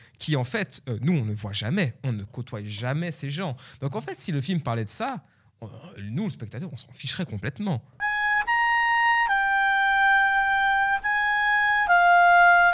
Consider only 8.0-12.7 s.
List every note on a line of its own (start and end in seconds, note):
8.00 8.43 G#5
8.46 9.27 A#5
9.27 10.99 G5
11.03 11.88 G#5
11.88 12.73 F5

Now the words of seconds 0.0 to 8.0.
qui en fait, euh, nous on ne voit jamais, on ne côtoie jamais ces gens. Donc en fait, si le film parlait de ça, euh, nous le spectateur, on s'en ficherait complètement.